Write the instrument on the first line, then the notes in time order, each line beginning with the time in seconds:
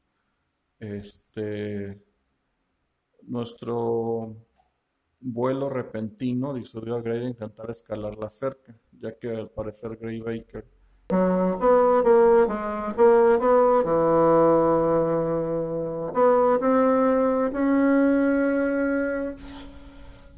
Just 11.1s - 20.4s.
bassoon
11.10 F#3
11.60 B3
12.03 A#3
12.47 G#3
12.97 A#3
13.39 B3
13.83 E3
16.13 B3
16.60 C4
17.52 C#4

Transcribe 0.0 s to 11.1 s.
Este, nuestro vuelo repentino disuadió a Gray de intentar escalar la cerca, ya que al parecer Gray Baker